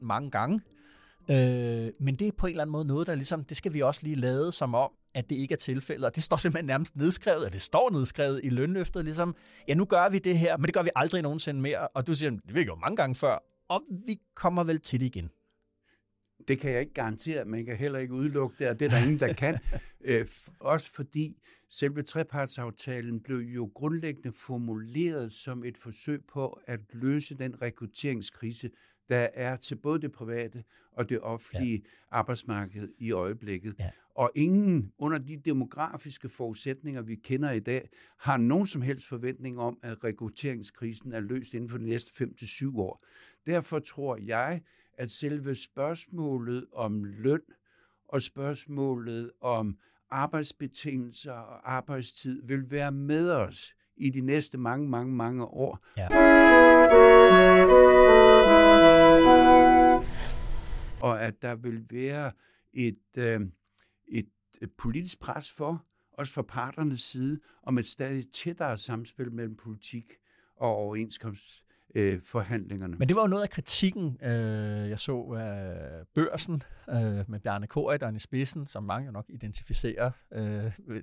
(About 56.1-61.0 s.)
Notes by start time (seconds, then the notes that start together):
56.10 C#4 E4 G#4 E5
56.47 B3
56.89 A#3 F#4 C#5
57.29 F#3
57.66 B3 B4 D#5
58.05 A3
58.42 G#3 E4 E5
58.80 E3
59.22 B2 F#5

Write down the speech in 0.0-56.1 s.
mange gange. Øh, men det er på en eller anden måde noget, der ligesom, det skal vi også lige lade som om, at det ikke er tilfældet. Og det står simpelthen nærmest nedskrevet, at det står nedskrevet i lønløftet, ligesom, ja, nu gør vi det her, men det gør vi aldrig nogensinde mere. Og du siger, det vil vi jo mange gange før, og vi kommer vel til det igen. Det kan jeg ikke garantere, man kan heller ikke udelukke det, og det er der ingen, der kan. Øh, også fordi selve trepartsaftalen blev jo grundlæggende formuleret som et forsøg på at løse den rekrutteringskrise, der er til både det private og det offentlige ja. arbejdsmarked i øjeblikket. Ja. Og ingen under de demografiske forudsætninger, vi kender i dag, har nogen som helst forventning om, at rekrutteringskrisen er løst inden for de næste 5-7 år. Derfor tror jeg, at selve spørgsmålet om løn og spørgsmålet om arbejdsbetingelser og arbejdstid vil være med os i de næste mange, mange, mange år, Ja.